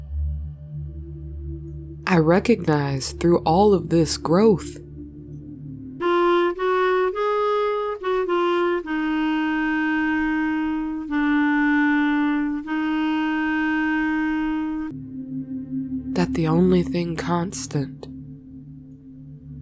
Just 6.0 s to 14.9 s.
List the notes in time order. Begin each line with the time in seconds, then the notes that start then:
6.00 F4
6.55 F#4
7.12 G#4
8.01 F#4
8.25 F4
8.83 D#4
11.08 D4
12.64 D#4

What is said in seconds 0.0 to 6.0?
I recognize through all of this growth